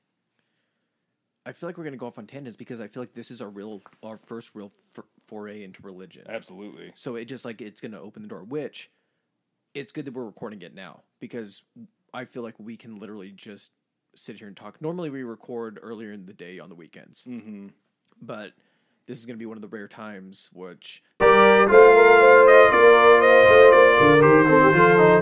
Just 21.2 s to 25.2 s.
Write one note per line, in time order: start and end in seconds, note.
21.20 21.69 G3
21.20 21.67 G4
21.20 21.70 A#4
21.20 21.70 D5
21.67 22.70 A3
21.67 24.19 F4
21.67 21.95 C5
21.67 22.46 F5
21.95 22.19 A#4
22.19 22.70 C5
22.46 22.71 D#5
22.71 23.47 A#3
22.71 23.19 A#4
22.71 23.21 D5
23.19 23.95 C5
23.19 23.71 D#5
23.47 23.73 A3
23.71 23.98 A#3
23.71 24.21 D5
23.97 24.24 D3
23.97 24.47 A#4
24.20 24.73 D#3
24.20 24.46 G4
24.20 25.22 C5
24.47 24.72 C4
24.47 24.61 A4
24.62 24.74 G4
24.73 25.22 F3
24.73 24.98 F4
24.73 25.22 A4
24.98 25.22 D#4